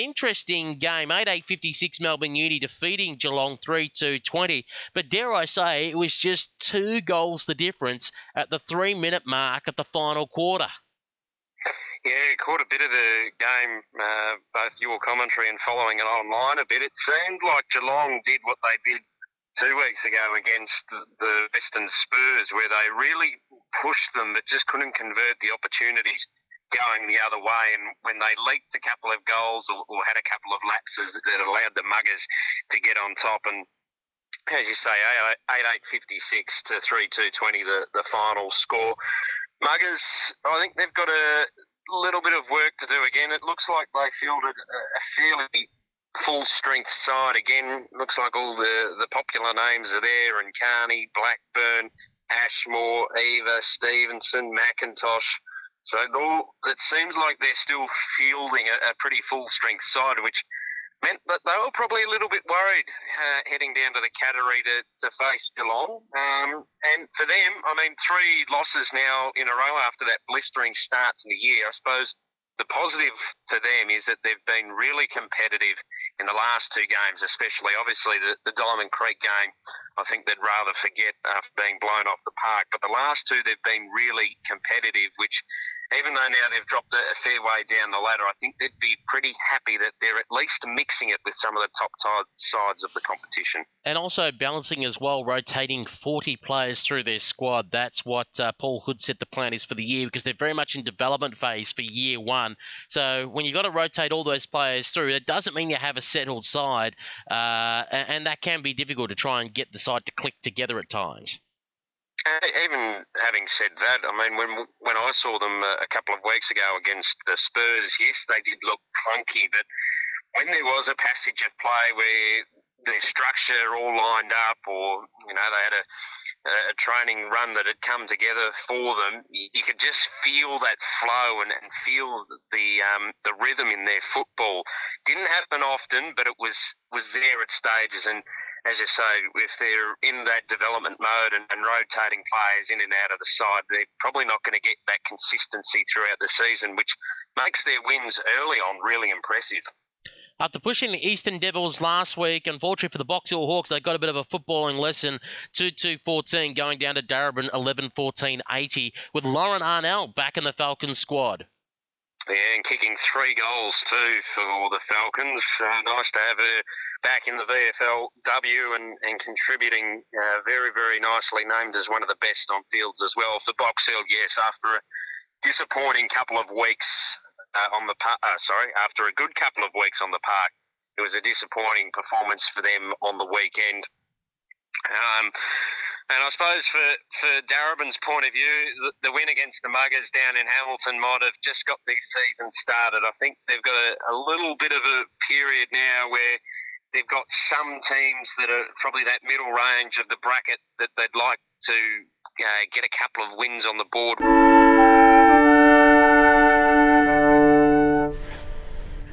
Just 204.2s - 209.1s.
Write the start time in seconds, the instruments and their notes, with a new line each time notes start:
204.20 bassoon C#4, clarinet E4, oboe A4, flute A5
204.76 flute G5
205.27 bassoon D4
205.40 clarinet D4, flute F#5
207.04 bassoon D3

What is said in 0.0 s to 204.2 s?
interesting game. 8-8-56 Melbourne Uni defeating Geelong 3-2-20. But dare I say, it was just two goals the difference at the three-minute mark of the final quarter. Yeah, caught a bit of the game, uh, both your commentary and following it online a bit. It seemed like Geelong did what they did two weeks ago against the Western Spurs, where they really pushed them but just couldn't convert the opportunities going the other way. And when they leaked a couple of goals or, or had a couple of lapses that allowed the Muggers to get on top and as you say, 8 8 56 to 3 2 20, the, the final score. Muggers, I think they've got a little bit of work to do again. It looks like they fielded a fairly full strength side again. Looks like all the, the popular names are there and Carney, Blackburn, Ashmore, Eva, Stevenson, McIntosh. So it, all, it seems like they're still fielding a, a pretty full strength side, which meant that they were probably a little bit worried uh, heading down to the Cattery to, to face Geelong. Um, and for them, I mean, three losses now in a row after that blistering start to the year. I suppose the positive for them is that they've been really competitive in the last two games, especially obviously the, the Diamond Creek game. I think they'd rather forget after being blown off the park. But the last two, they've been really competitive, which even though now they've dropped a, fair way down the ladder, I think they'd be pretty happy that they're at least mixing it with some of the top t- sides of the competition. And also balancing as well, rotating 40 players through their squad. That's what uh, Paul Hood said the plan is for the year because they're very much in development phase for year one. So when you've got to rotate all those players through, it doesn't mean you have a settled side, uh, and that can be difficult to try and get the side to click together at times even having said that, I mean, when when I saw them a couple of weeks ago against the Spurs, yes, they did look clunky, but when there was a passage of play where their structure all lined up, or you know, they had a a training run that had come together for them, you, could just feel that flow and, and feel the um, the rhythm in their football. Didn't happen often, but it was was there at stages and as you say, if they're in that development mode and, and, rotating players in and out of the side, they're probably not going to get that consistency throughout the season, which makes their wins early on really impressive. After pushing the Eastern Devils last week, unfortunately for the Box Hill Hawks, they got a bit of a footballing lesson 2 2 14, going down to Darebin 11 14 80, with Lauren Arnell back in the Falcons squad. Yeah, and kicking three goals too for the Falcons. Uh, nice to have her back in the VFLW and, and contributing uh, very, very nicely. Named as one of the best on fields as well. For Box Hill, yes, after a disappointing couple of weeks uh, on the park, uh, sorry, after a good couple of weeks on the park, it was a disappointing performance for them on the weekend. Um, and I suppose for, for Darebin's point of view, the, the, win against the Muggers down in Hamilton might have just got this season started. I think they've got a, a little bit of a period now where they've got some teams that are probably that middle range of the bracket that they'd like to uh, get a couple of wins on the board